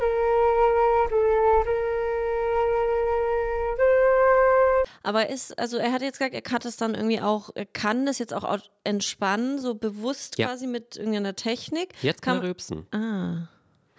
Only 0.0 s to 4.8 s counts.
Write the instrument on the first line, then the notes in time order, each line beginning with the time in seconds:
flute
0.00 A#4
1.11 A4
1.65 A#4
3.77 C5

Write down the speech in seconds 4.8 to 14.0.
Aber ist, also er hat jetzt gesagt, er kann das dann irgendwie auch, er kann das jetzt auch au- entspannen, so bewusst Ja. quasi mit irgendeiner Technik. Jetzt kann Kann- er rülpsen. Ah.